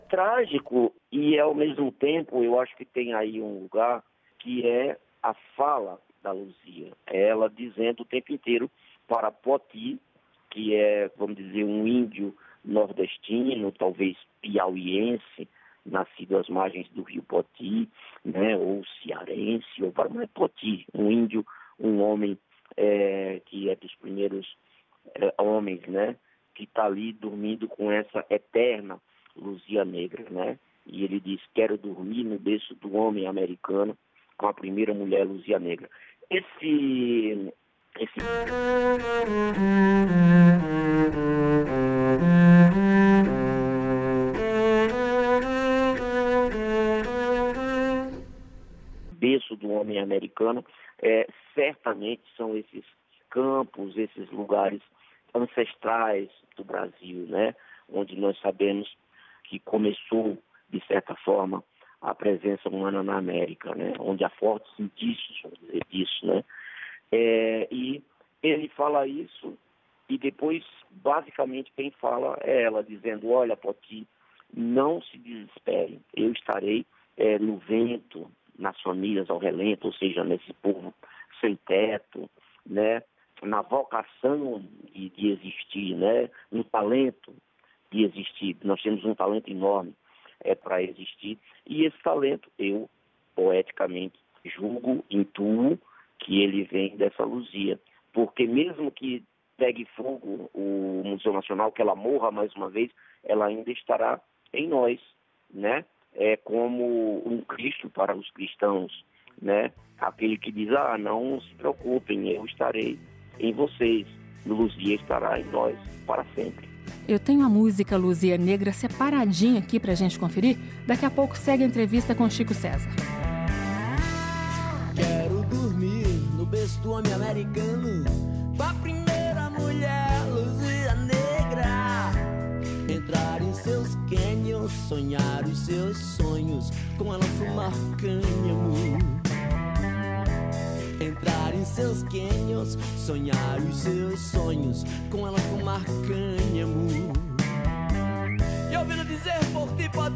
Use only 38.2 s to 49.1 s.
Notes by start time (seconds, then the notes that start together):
38.20 A#3
38.48 B3
39.00 A#3
39.26 G#3
39.56 G3
40.07 F3
40.59 D#3
41.13 D3
41.68 C3
42.19 F3
42.72 G3
43.26 C3
44.37 A3
44.89 B3
45.42 C4
45.98 B3
46.52 A3
47.04 B3
47.55 C4